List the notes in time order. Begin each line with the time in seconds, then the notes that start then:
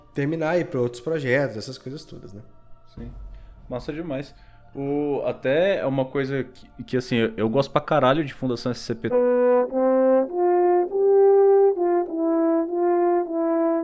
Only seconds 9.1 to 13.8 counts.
9.10 B3
9.69 C4
10.29 F4
10.90 G4
11.76 F4
12.08 E4
12.67 F4
13.25 E4